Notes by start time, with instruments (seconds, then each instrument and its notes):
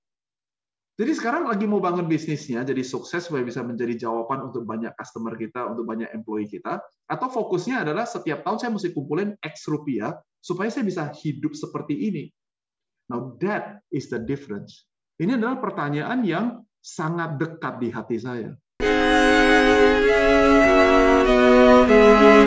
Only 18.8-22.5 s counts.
18.80 cello C4, viola D#4, violin G#4 F#5
20.02 cello C#4, viola C#4, violin E5
20.64 cello A#3, violin F#4
21.25 cello B3, viola B3, violin D#5
21.87 cello G#3, violin G#4 E5
22.17 viola C#4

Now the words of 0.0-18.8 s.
Jadi sekarang lagi mau bangun bisnisnya, jadi sukses supaya bisa menjadi jawaban untuk banyak customer kita, untuk banyak employee kita, atau fokusnya adalah setiap tahun saya mesti kumpulin X rupiah supaya saya bisa hidup seperti ini. Now that is the difference. Ini adalah pertanyaan yang sangat dekat di hati saya.